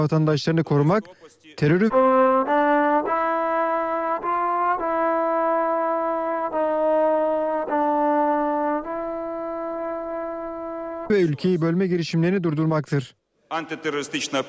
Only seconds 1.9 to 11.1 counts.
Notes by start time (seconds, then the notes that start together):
1.91 C4
2.46 D4
3.06 E4
4.21 F4
4.78 E4
6.52 D#4
7.68 D4
8.83 E4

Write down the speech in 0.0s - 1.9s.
vatandaşlarını korumak, terörü